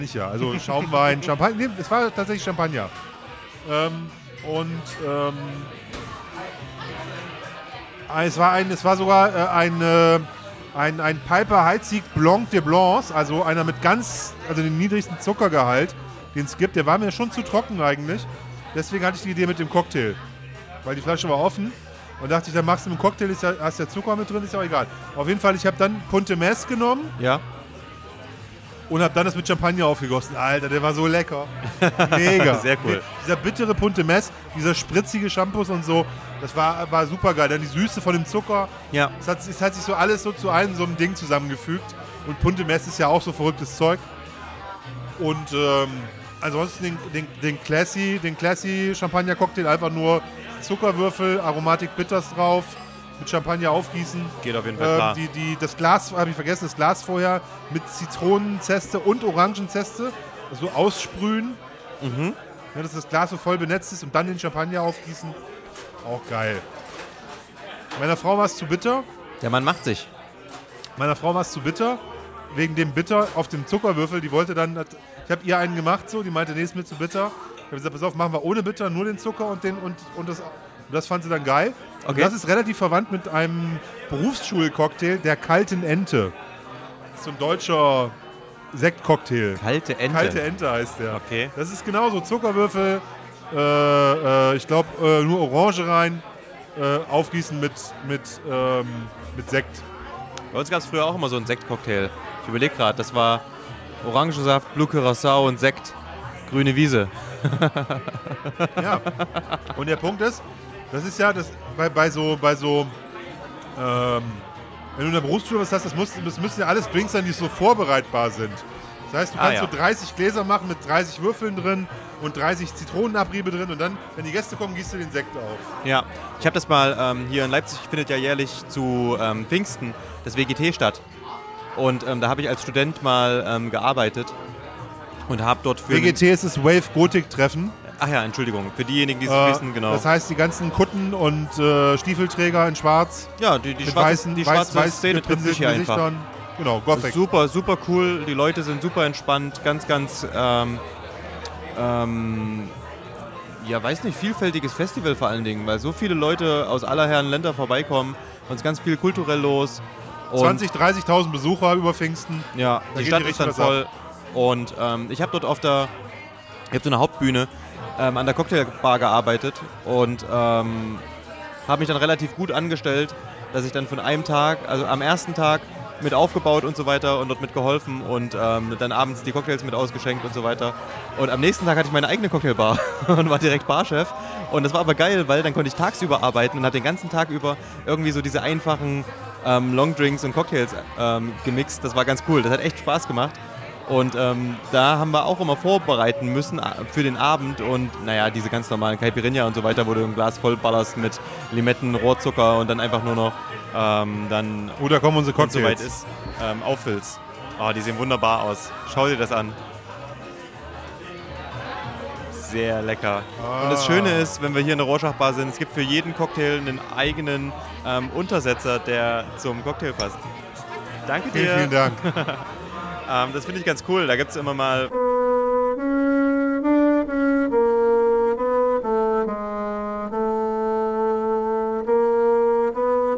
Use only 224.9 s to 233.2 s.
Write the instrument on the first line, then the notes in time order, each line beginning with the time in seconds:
bassoon
224.90 B3
225.75 C#4
226.62 D4
227.06 C#4
227.50 A#3
228.36 B3
228.82 A3
229.25 G#3
230.10 A3
231.85 A#3
232.73 B3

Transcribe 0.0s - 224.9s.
ich ja. Also Schaumwein, Champagner. Nee, es war tatsächlich Champagner. Ähm, und ähm, ah, es war ein, es war sogar äh, ein, äh, ein, ein Piper Heizig Blanc de Blancs, also einer mit ganz, also den niedrigsten Zuckergehalt, den es gibt. Der war mir schon zu trocken eigentlich. Deswegen hatte ich die Idee mit dem Cocktail. Weil die Flasche war offen. Und dachte ich, dann machst du mit dem Cocktail, ist ja, hast ja Zucker mit drin, ist ja auch egal. Auf jeden Fall, ich habe dann Punte Mess genommen Ja. Und habe dann das mit Champagner aufgegossen. Alter, der war so lecker. Mega. Sehr cool. Dieser bittere Punte Mess, dieser spritzige Shampoos und so, das war, war super geil. Dann die Süße von dem Zucker. Ja. Es hat, es hat sich so alles so zu einem so einem Ding zusammengefügt. Und Punte Mess ist ja auch so verrücktes Zeug. Und ähm, ansonsten den, den, den Classy, den Classy Champagner Cocktail einfach nur Zuckerwürfel, Aromatik Bitters drauf, mit Champagner aufgießen. Geht auf jeden Fall Ähm, klar. die, die, das Glas, habe ich vergessen, das Glas vorher mit Zitronenzeste und Orangenzeste so aussprühen. Mhm. Ja, dass das Glas so voll benetzt ist und dann den Champagner aufgießen. Auch geil. Meiner Frau war es zu bitter. Der Mann macht sich. Meiner Frau war es zu bitter. Wegen dem Bitter auf dem Zuckerwürfel. Die wollte dann, ich habe ihr einen gemacht so, die meinte, nee, ist mir zu bitter. Ich habe gesagt, pass auf, machen wir ohne Bitter, nur den Zucker und, den, und, und, das, das fand sie dann geil. Okay. das ist relativ verwandt mit einem Berufsschulcocktail der kalten Ente. Das ist so ein deutscher Sektcocktail. Kalte Ente. Kalte Ente heißt der. Okay. Das ist genauso Zuckerwürfel, äh, äh, ich glaube äh, nur Orange rein, äh, aufgießen mit, mit, ähm, mit Sekt. Bei uns gab es früher auch immer so einen Sektcocktail. Ich überlege gerade, das war Orangensaft, Blue Curacao und Sekt. Grüne Wiese. Ja. Und der Punkt ist, das ist ja das bei, bei so, bei so, ähm, wenn du in der Berufsschule was hast, das, muss, das müssen ja alles Drinks sein, die so vorbereitbar sind. Das heißt, du Ah, kannst ja. so 30 Gläser machen mit 30 Würfeln drin und 30 Zitronenabriebe drin und dann, wenn die Gäste kommen, gießt du den Sekt auf. Ja, ich habe das mal ähm, hier in Leipzig, findet ja jährlich zu ähm, Pfingsten das WGT statt. Und ähm, da habe ich als Student mal ähm, gearbeitet und habe dort für. WGT ist das Wave Gothic Treffen. Ach ja, Entschuldigung, für diejenigen, die es Äh, wissen, genau. Das heißt, die ganzen Kutten und äh, Stiefelträger in Schwarz ja, die, die schwarze, weißen, die weiß, schwarze weiß Szene trifft sich hier einfach. Genau, Gothic. super, super cool. Die Leute sind super entspannt, ganz, ganz, ähm, ähm, ja, weiß nicht, vielfältiges Festival vor allen Dingen, weil so viele Leute aus aller Herren Länder vorbeikommen, uns ganz viel kulturell los Und 20, 30.000 Besucher über Pfingsten. Ja, Da die Stadt die ist dann voll. Und ähm, ich habe dort auf der, ich habe so eine Hauptbühne ähm, an der Cocktailbar gearbeitet und ähm, habe mich dann relativ gut angestellt, dass ich dann von einem Tag, also am ersten Tag mit aufgebaut und so weiter und dort mit geholfen und ähm, dann abends die Cocktails mit ausgeschenkt und so weiter. Und am nächsten Tag hatte ich meine eigene Cocktailbar und war direkt Barchef. Und das war aber geil, weil dann konnte ich tagsüber arbeiten und habe den ganzen Tag über irgendwie so diese einfachen ähm, Longdrinks und Cocktails ähm, gemixt. Das war ganz cool. Das hat echt Spaß gemacht. Und ähm, da haben wir auch immer vorbereiten müssen äh, für den Abend und naja, diese ganz normalen Caipirinha und so weiter, wo du ein Glas voll ballerst mit Limetten, Rohrzucker und dann einfach nur noch ähm, dann, Oh, da kommen unsere wenn es soweit Cocktails. ist, ähm, auffüllst. Oh, die sehen wunderbar aus. Schau dir das an. Sehr lecker. Und das Schöne ist, wenn wir hier in der Rorschach-Bar sind, es gibt für jeden Cocktail einen eigenen ähm, Untersetzer, der zum Cocktail passt. Danke dir. Vielen, vielen Dank. Ähm, das finde ich ganz cool. Da gibt es immer mal,